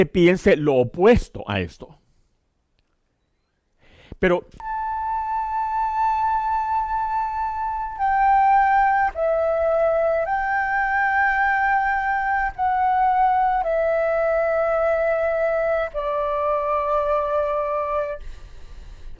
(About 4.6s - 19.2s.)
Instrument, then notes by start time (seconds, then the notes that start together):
flute
4.60 A5
7.97 G5
9.14 E5
10.25 G5
12.56 F#5
13.63 E5
15.93 D5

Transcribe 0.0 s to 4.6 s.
piense lo opuesto a esto. Pero